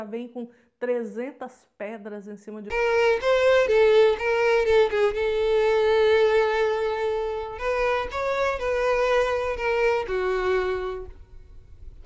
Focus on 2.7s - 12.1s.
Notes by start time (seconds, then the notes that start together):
2.70 A#4
3.21 C5
3.67 A4
4.18 A#4
4.65 A4
4.90 G#4
5.14 A4
7.58 B4
8.11 C#5
8.59 B4
9.56 A#4
10.07 F#4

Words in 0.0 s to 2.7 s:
vem com 300 pedras em cima de